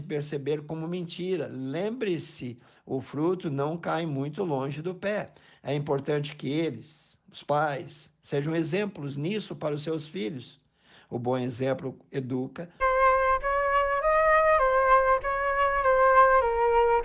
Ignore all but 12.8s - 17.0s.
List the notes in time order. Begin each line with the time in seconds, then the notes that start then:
12.80 C5
13.41 C#5
14.01 D#5
14.59 C5
15.22 C#5
15.83 C5
16.41 A#4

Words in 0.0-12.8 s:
perceber como mentira. Lembre-se, o fruto não cai muito longe do pé. É importante que eles, os pais, sejam exemplos nisso para os seus filhos. O bom exemplo educa,